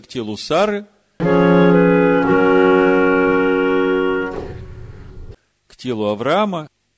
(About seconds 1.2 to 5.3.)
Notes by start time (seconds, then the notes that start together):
1.20 F3 C#4 G#4 C#5
1.72 B4
2.23 F#3 F#4 A#4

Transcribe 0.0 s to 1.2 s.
к телу Сары,